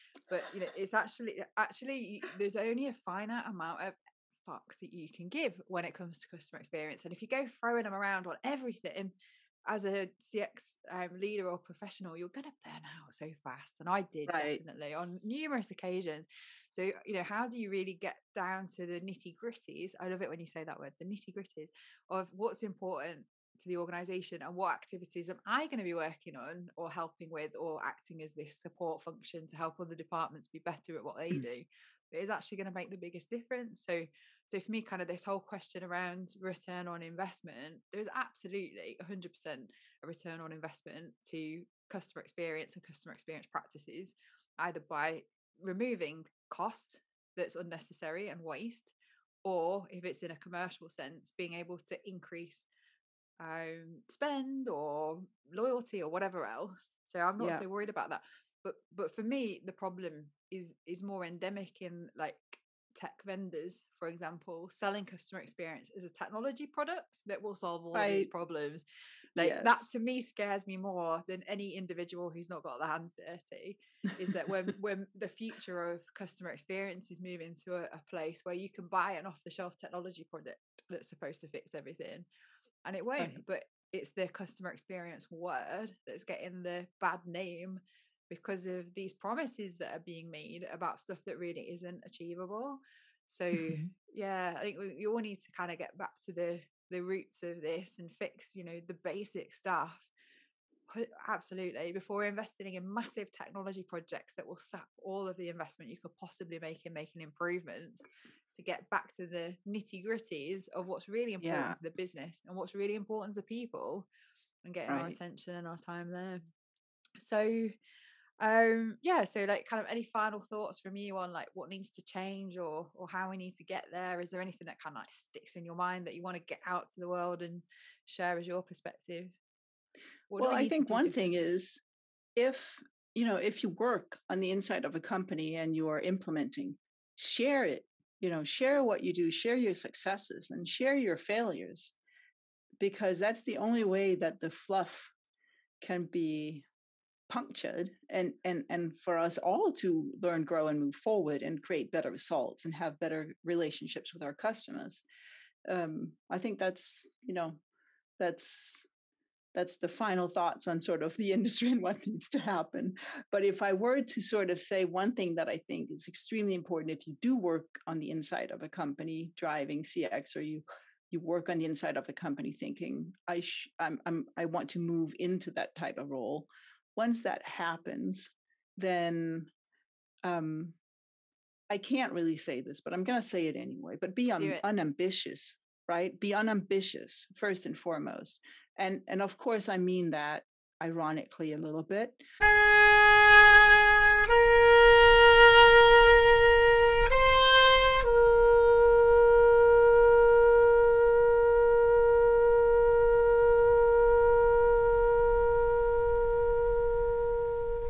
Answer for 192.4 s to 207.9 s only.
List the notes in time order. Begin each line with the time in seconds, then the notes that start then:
192.40 G#4
194.28 A#4
197.10 C5
198.04 A#4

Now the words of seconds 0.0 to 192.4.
but you know, it's actually actually there's only a finite amount of fucks that you can give when it comes to customer experience. And if you go throwing them around on everything as a CX um, leader or professional, you're going to burn out so fast. And I did right. definitely on numerous occasions. So, you know, how do you really get down to the nitty gritties? I love it when you say that word, the nitty gritties of what's important to the organization and what activities am I going to be working on or helping with or acting as this support function to help other departments be better at what they mm. do is actually going to make the biggest difference. So, so for me, kind of this whole question around return on investment, there is absolutely 100% a return on investment to customer experience and customer experience practices, either by removing cost that's unnecessary and waste, or if it's in a commercial sense, being able to increase um, spend or loyalty or whatever else. So I'm not yeah. so worried about that. But but for me, the problem is is more endemic in like tech vendors, for example, selling customer experience as a technology product that will solve all right. these problems. Like yes. that to me scares me more than any individual who's not got their hands dirty. is that when when the future of customer experience is moving to a, a place where you can buy an off the shelf technology product that's supposed to fix everything, and it won't. Right. But it's the customer experience word that's getting the bad name because of these promises that are being made about stuff that really isn't achievable. So mm-hmm. yeah, I think we, we all need to kind of get back to the the roots of this and fix, you know, the basic stuff. Absolutely. Before investing in massive technology projects that will sap all of the investment you could possibly make in making improvements to get back to the nitty gritties of what's really important yeah. to the business and what's really important to people and getting right. our attention and our time there. So um yeah so like kind of any final thoughts from you on like what needs to change or or how we need to get there is there anything that kind of like sticks in your mind that you want to get out to the world and share as your perspective what well i think one thing is if you know if you work on the inside of a company and you are implementing share it you know share what you do share your successes and share your failures because that's the only way that the fluff can be punctured and and and for us all to learn grow and move forward and create better results and have better relationships with our customers. Um i think that's you know that's that's the final thoughts on sort of the industry and what needs to happen. But if I were to sort of say one thing that I think is extremely important, if you do work on the inside of a company driving CX, or you you work on the inside of a company thinking I sh- I'm, I'm I want to move into that type of role. Once that happens, then um, I can't really say this, but I'm going to say it anyway. But be un- unambitious right be unambitious first and foremost and and of course i mean that ironically a little bit